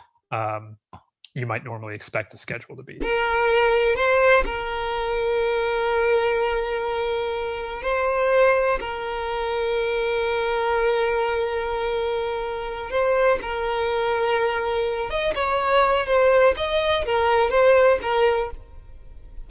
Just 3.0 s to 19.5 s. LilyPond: \new Staff \with { instrumentName = "violin" } { \time 4/4 \tempo 4 = 124 ais'2 c''4 ais'4~ | ais'1~ | ais'2 c''2 | ais'1~ |
ais'1~ | ais'8 c''4 ais'2~ ais'8~ | ais'4 dis''8 cis''4. c''4 | dis''4 ais'4 c''4 ais'4 | }